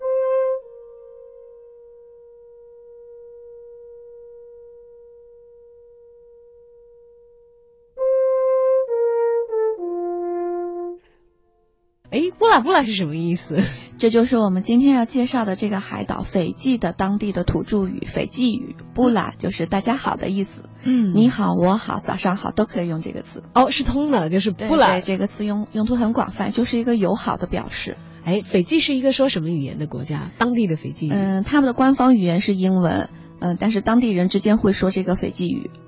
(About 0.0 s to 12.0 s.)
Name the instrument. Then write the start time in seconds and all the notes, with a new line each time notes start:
horn
0.00 C5
0.62 A#4
7.97 C5
8.88 A#4
9.48 A4
9.77 F4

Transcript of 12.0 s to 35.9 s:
哎，布拉布拉是什么意思？这就是我们今天要介绍的这个海岛斐济的当地的土著语——斐济语。布拉就是大家好的意思。嗯，你好，我好，早上好，都可以用这个词。哦，是通的，就是布对拉对这个词用用途很广泛，就是一个友好的表示。哎，斐济是一个说什么语言的国家？当地的斐济语。嗯，他们的官方语言是英文，嗯，但是当地人之间会说这个斐济语。